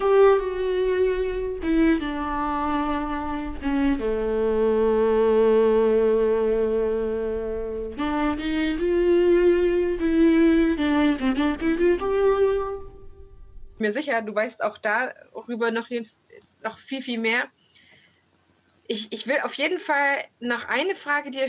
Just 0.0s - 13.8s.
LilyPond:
\new Staff \with { instrumentName = "viola" } { \time 4/4 \tempo 4 = 150 g'4 fis'2. | e'4 d'2.~ | d'4 cis'4 a2~ | a1~ |
a1 | d'4 dis'4 f'2~ | f'4 e'2 d'4 | c'8 d'8 e'8 f'8 g'2 | }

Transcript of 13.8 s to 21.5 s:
mir sicher, du weißt auch darüber noch, noch viel, viel mehr. Ich, ich will auf jeden Fall noch eine Frage dir